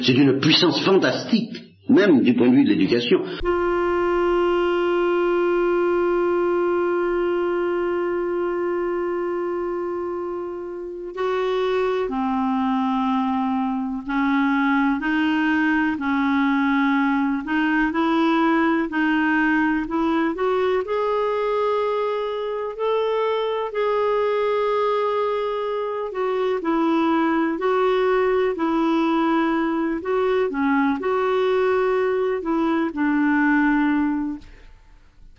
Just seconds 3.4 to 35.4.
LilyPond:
\new Staff \with { instrumentName = "clarinet" } { \time 4/4 \tempo 4 = 62 f'1~ | f'1 | fis'4 c'2 cis'4 | dis'4 cis'4. dis'8 e'4 |
dis'4 e'8 fis'8 gis'2 | a'4 gis'2~ gis'8 fis'8 | e'4 fis'4 e'4. fis'8 | cis'8 fis'4. e'8 d'4. | }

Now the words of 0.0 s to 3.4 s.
C'est une puissance fantastique, même du point de vue de l'éducation,